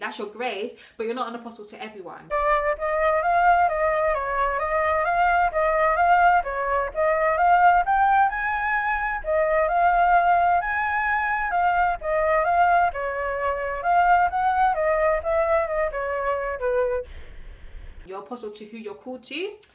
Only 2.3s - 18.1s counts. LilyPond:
\new Staff \with { instrumentName = "flute" } { \time 4/4 \tempo 4 = 130 d''4 dis''4 f''4 dis''4 | cis''4 dis''4 f''4 dis''4 | f''4 cis''4 dis''4 f''4 | g''4 gis''2 dis''4 |
f''2 gis''2 | f''4 dis''4 f''4 cis''4~ | cis''4 f''4 fis''4 dis''4 | e''4 dis''8 cis''4. b'4 | }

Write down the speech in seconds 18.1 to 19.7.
You're apostle to who you're called to.